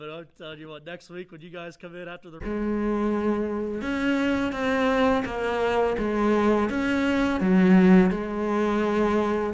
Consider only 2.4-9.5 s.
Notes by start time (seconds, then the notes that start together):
2.44 G#3
3.81 C#4
4.52 C4
5.25 A#3
5.98 G#3
6.69 C#4
7.40 F#3
8.10 G#3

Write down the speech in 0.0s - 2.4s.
but I'm telling you what, next week when you guys come in after the